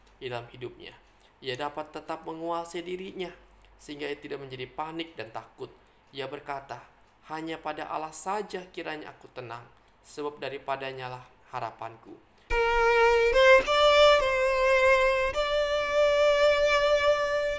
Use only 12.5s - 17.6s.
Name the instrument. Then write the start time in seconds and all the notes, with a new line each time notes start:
violin
12.50 A#4
13.33 C5
13.66 D5
14.20 C5
15.33 D5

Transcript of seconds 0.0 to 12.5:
dalam hidupnya. Ia dapat tetap menguasai dirinya sehingga ia tidak menjadi panik dan takut. Ia berkata, "Hanya pada Allah saja kiranya aku tenang, sebab daripadanya lah harapanku."